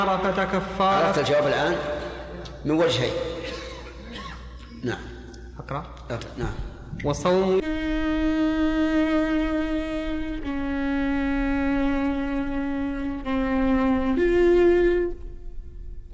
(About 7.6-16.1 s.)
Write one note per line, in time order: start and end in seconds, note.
7.60 10.41 D#4
10.43 13.23 C#4
13.23 14.17 C4
14.17 15.10 F4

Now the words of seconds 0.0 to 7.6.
عرفة عرفت كفارة الجواب الآن؟ من وجهين نعم. أقرأ. نعم. وصوم